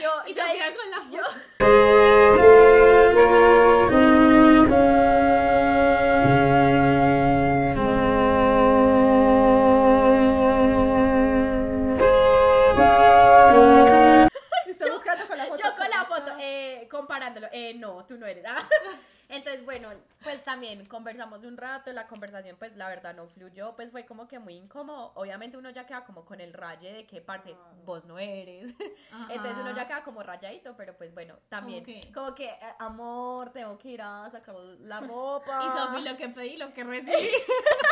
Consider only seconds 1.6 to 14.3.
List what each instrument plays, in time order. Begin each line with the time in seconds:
1.60 tuba G#3, cello G#4, saxophone C5, flute D#5
2.36 tuba A3, cello F4, flute F5
3.12 tuba A#3, saxophone A#4, flute C#5
3.87 tuba C4, cello D#4, saxophone G#4, flute D#5
4.68 tuba C#4, cello C#4, flute F5
6.23 tuba C#3
7.75 tuba G#3, cello C4, flute D#5
11.98 cello G#4, saxophone C5
12.74 tuba C#4, saxophone C#5, flute F5
13.49 tuba A#3, cello C#4, flute F#5
13.90 cello D#4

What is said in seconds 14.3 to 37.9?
Estoy buscando con la foto. yo con la ¿cómo foto, está? eh, comparándolo, eh, no, tú no eres. Ah. Entonces, bueno, pues también conversamos un rato, la conversación, pues la verdad no fluyó, pues fue como que muy incómodo. Obviamente uno ya queda como con el raye de que, parce, vos no eres. Ajá. Entonces uno ya queda como rayadito, pero pues bueno, también Como que- como que, eh, amor, tengo que ir a sacar la ropa. Y Sofi lo que pedí, lo que recibí.